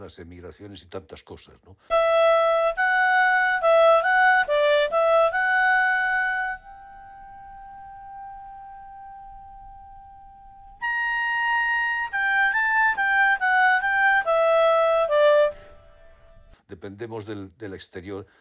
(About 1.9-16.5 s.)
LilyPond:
\new Staff \with { instrumentName = "clarinet" } { \time 4/4 \tempo 4 = 141 e''2 fis''2 | e''4 fis''4 d''4 e''4 | fis''2. g''4~ | g''1~ |
g''1~ | g''4 ais''2. | g''4 a''4 g''4 fis''4 | g''4 e''2 d''4 | }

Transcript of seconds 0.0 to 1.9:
las emigraciones y tantas cosas. ¿no?